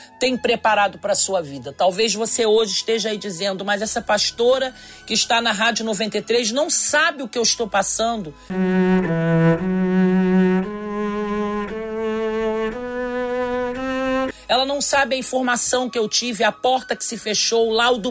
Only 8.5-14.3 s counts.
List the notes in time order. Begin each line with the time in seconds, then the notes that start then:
8.50 F#3
9.06 E3
9.59 F#3
10.63 G#3
11.69 A3
12.72 B3
13.75 C4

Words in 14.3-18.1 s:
Ela não sabe a informação que eu tive, a porta que se fechou, o laudo